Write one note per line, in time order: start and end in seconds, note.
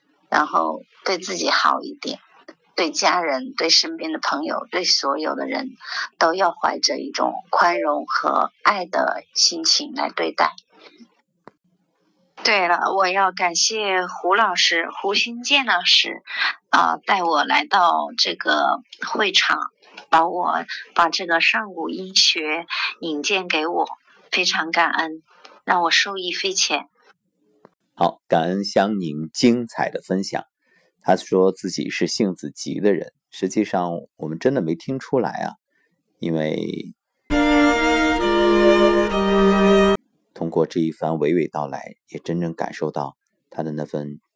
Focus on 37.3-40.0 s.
37.30 38.21 A#3
37.30 37.75 D4
37.30 39.95 A#4
37.30 38.20 F5
37.75 38.18 D#4
38.18 39.10 G#3
38.18 39.07 F4
38.18 39.09 D5
39.10 39.95 G3
39.10 39.95 G4
39.10 39.95 D#5